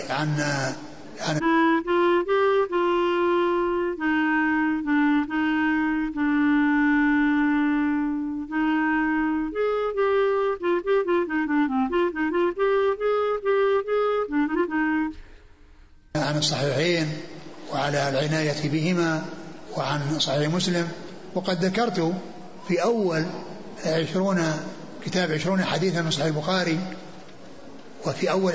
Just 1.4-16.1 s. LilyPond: \new Staff \with { instrumentName = "clarinet" } { \time 4/4 \tempo 4 = 140 e'4 f'4 g'4 f'4~ | f'2 dis'2 | d'4 dis'2 d'4~ | d'1~ |
d'8 dis'2~ dis'8 gis'4 | g'4. f'8 g'8 f'8 dis'8 d'8 | c'8 f'8 dis'8 f'8 g'4 gis'4 | g'4 gis'4 d'8 dis'16 f'16 dis'4 | }